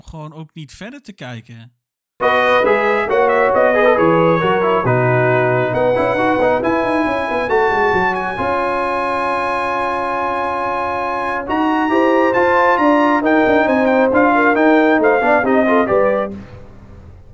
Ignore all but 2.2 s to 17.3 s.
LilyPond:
<<
  \new Staff \with { instrumentName = "trumpet" } { \time 4/4 \tempo 4 = 136 dis''4 e''4 fis''8 e''8 dis''4 | cis''2 b'2 | fis''2 gis''2 | a''4. gis''2~ gis''8~ |
gis''1~ | gis''4 ais''2 a''4 | ais''4 g''4 gis''8 g''8 f''4 | g''4 f''4 dis''4 d''4 | }
  \new Staff \with { instrumentName = "horn" } { \time 4/4 b'2 cis''4. b'8~ | b'4 ais'4 fis'2 | b'2. cis''4~ | cis''1~ |
cis''1~ | cis''2 c''2 | d''4 ais'4 c''4. ais'8~ | ais'4 c''8 d''8 g'8 a'8 b'4 | }
  \new Staff \with { instrumentName = "trombone" } { \time 4/4 fis'4 gis'4 fis'4. gis'16 a'16 | gis'4 fis'8 e'8 dis'2~ | dis'8 e'8 fis'8 dis'8 e'2 | fis'2 f'2~ |
f'1~ | f'4 fis'4 g'4 f'4~ | f'4 dis'2 f'4 | dis'4. d'8 dis'8 f'8 g'4 | }
  \new Staff \with { instrumentName = "tuba" } { \time 4/4 b4 gis4 ais4 b4 | e4 fis4 b,2 | b8 cis'8 dis'8 b8 e'8 dis'8 cis'8 b8 | a8 gis8 fis4 cis'2~ |
cis'1~ | cis'4 dis'4 e'4 f'4 | d'4 dis'8 d'8 c'4 d'4 | dis'4 a8 b8 c'4 g4 | }
>>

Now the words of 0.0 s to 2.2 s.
gewoon ook niet verder te kijken.